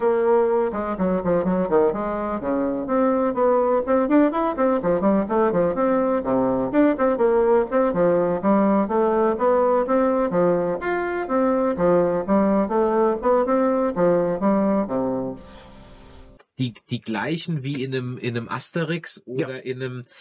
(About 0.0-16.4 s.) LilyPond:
\new Staff \with { instrumentName = "bassoon" } { \time 4/4 \tempo 4 = 125 ais4. gis8 fis8 f8 fis8 dis8 | gis4 cis4 c'4 b4 | c'8 d'8 e'8 c'8 f8 g8 a8 f8 | c'4 c4 d'8 c'8 ais4 |
c'8 f4 g4 a4 b8~ | b8 c'4 f4 f'4 c'8~ | c'8 f4 g4 a4 b8 | c'4 f4 g4 c4 | }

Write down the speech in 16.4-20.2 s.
die, die gleichen wie in einem, in einem Asterix oder Ja. in einem,